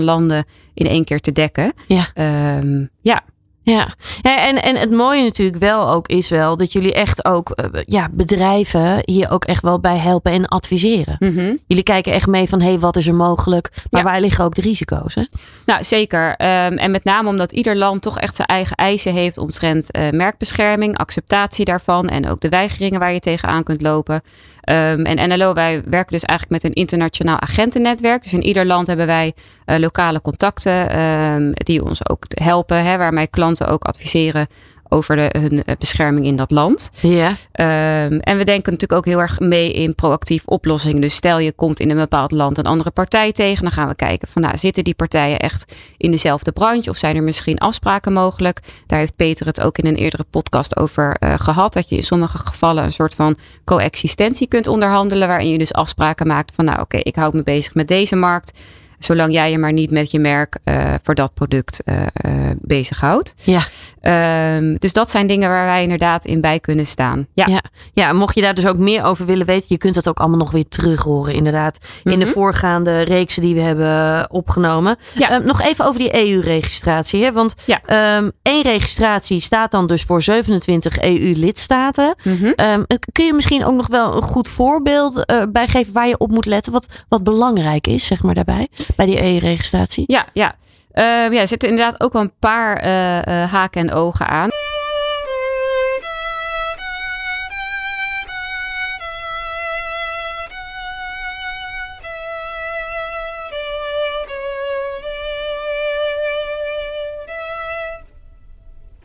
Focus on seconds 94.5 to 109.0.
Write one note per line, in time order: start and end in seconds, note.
94.50 95.25 D5
95.25 96.00 C5
96.02 96.77 E5
96.77 97.49 F#5
97.49 98.24 G5
98.27 98.99 F#5
98.99 100.49 E5
100.50 102.00 F#5
102.03 103.51 E5
103.51 104.26 D5
104.27 105.02 C#5
105.02 107.27 D5
107.27 108.02 E5